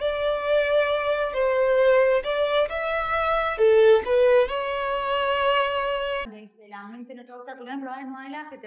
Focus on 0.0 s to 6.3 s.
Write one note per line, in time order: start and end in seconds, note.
0.00 1.33 D5
1.33 2.23 C5
2.23 2.68 D5
2.69 3.58 E5
3.58 4.03 A4
4.05 4.48 B4
4.48 6.25 C#5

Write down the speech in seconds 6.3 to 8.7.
Me dice, la mente no te va a gustar porque no probás el modelaje, te